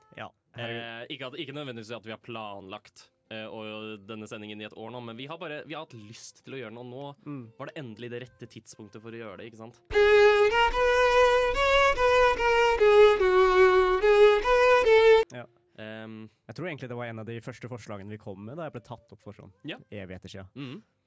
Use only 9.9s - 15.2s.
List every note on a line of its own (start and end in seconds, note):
9.92 10.50 G#4
10.50 10.70 A#4
10.72 11.54 B4
11.54 11.95 C#5
11.95 12.36 B4
12.37 12.78 A#4
12.78 13.19 G#4
13.19 14.01 F#4
14.01 14.42 G#4
14.43 14.84 B4
14.84 15.23 A4